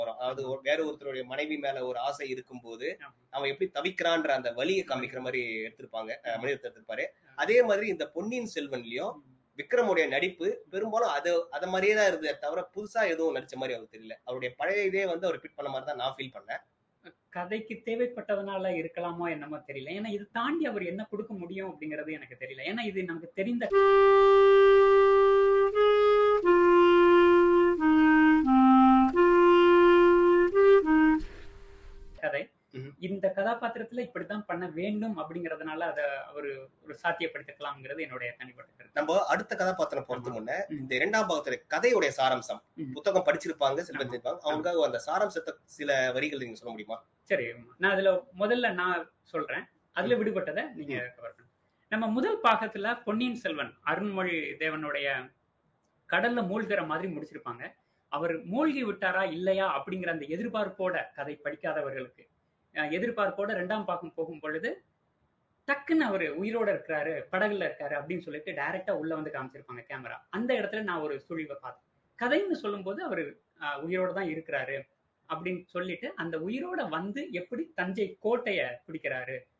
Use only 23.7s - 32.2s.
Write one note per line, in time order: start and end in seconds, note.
23.70 25.72 G4
25.72 26.40 G#4
26.42 27.77 F4
27.77 28.42 D#4
28.42 29.10 C4
29.13 30.49 F4
30.51 30.82 G4
30.82 31.16 D#4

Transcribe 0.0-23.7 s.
வரும். அதாவது வேற ஒருத்தருடைய மனைவி மேல ஒரு ஆசை இருக்கும்போது ஆமா. அவன் எப்படி தவிக்கிறான்ற அந்த வலியை காமிக்கிற மாதிரி எடுத்திருப்பாங்க. மணிரத்னம் எடுத்திருப்பாரு. அதே மாதிரி இந்த பொன்னியின் செல்வன்லயும். விக்ரமுடைய நடிப்பு பெரும்பாலும் அது அத மாதிரியே தான் இருந்தது தவிர புதுசா எதுவும் நடிச்ச மாதிரி அவருக்கு தெரியல. அவருடைய பழைய இதே வந்து அவர் பிட் பண்ண மாதிரி தான் நான் ஃபீல் பண்ணேன். கதைக்கு தேவைப்பட்டதுனால இருக்கலாமோ என்னமோ தெரியல. ஏன்னா இது தாண்டி அவர் என்ன கொடுக்க முடியும் அப்படிங்கிறது எனக்கு தெரியல. ஏன்னா இது நமக்கு தெரிந்த